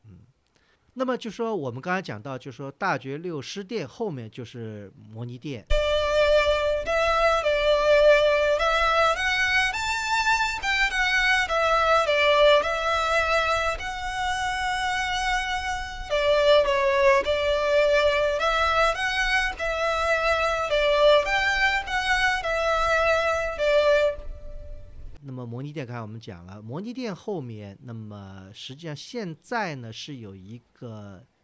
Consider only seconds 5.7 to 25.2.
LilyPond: \new Staff \with { instrumentName = "violin" } { \time 4/4 \tempo 4 = 104 d''2 e''4 d''4~ | d''4 e''4 fis''4 a''4~ | a''8 g''8 fis''4 e''4 d''4 | e''2 fis''2~ |
fis''2 d''4 cis''4 | d''2 e''4 fis''4 | e''2 d''4 g''4 | fis''4 e''2 d''4 | }